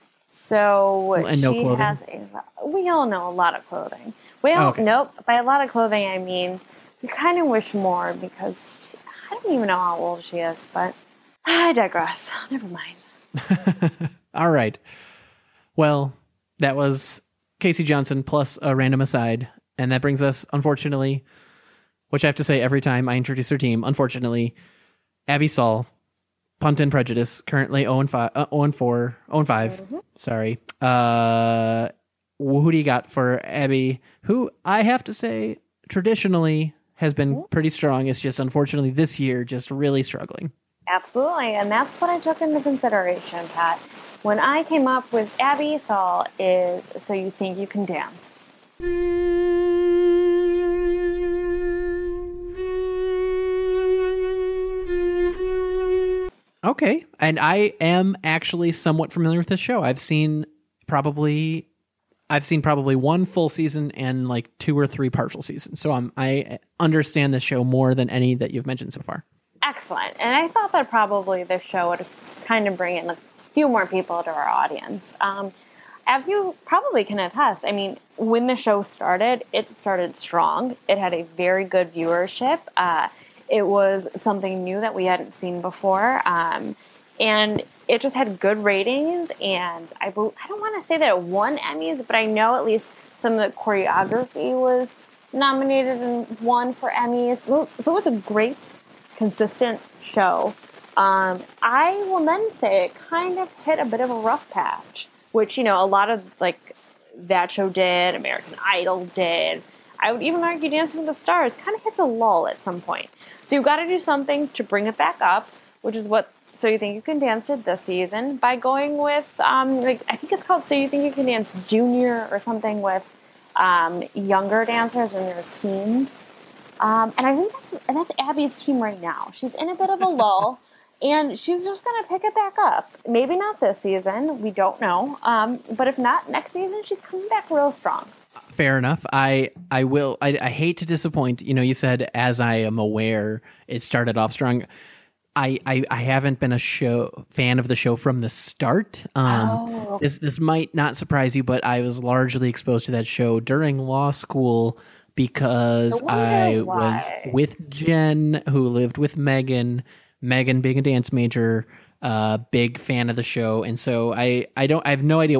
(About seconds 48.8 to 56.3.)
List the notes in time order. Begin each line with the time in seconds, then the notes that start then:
48.80 F4
52.55 F#4
54.86 F4
55.35 F#4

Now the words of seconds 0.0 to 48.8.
so And no she clothing? has a. We all know a lot of clothing. Well, Oh, okay. nope. By a lot of clothing, I mean you kind of wish more because she, I don't even know how old she is, but I digress. Never mind. All right. Well, that was Casey Johnson plus a random aside. And that brings us, unfortunately, which I have to say every time I introduce her team, unfortunately, Abby Saul, Punt and Prejudice, currently 0 and 5, uh, 0 and 4, 0 and 5. Sorry. Uh, who do you got for Abby? Who I have to say, traditionally has been pretty strong. It's just unfortunately this year, just really struggling. Absolutely, and that's what I took into consideration, Pat. When I came up with Abby Saul is so you think you can dance.